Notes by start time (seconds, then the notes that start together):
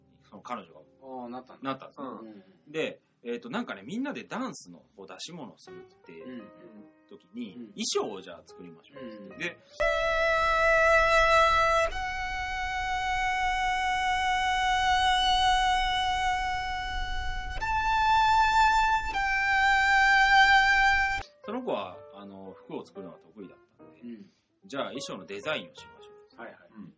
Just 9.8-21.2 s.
9.80 E5
11.91 F#5
17.60 A5
19.13 G5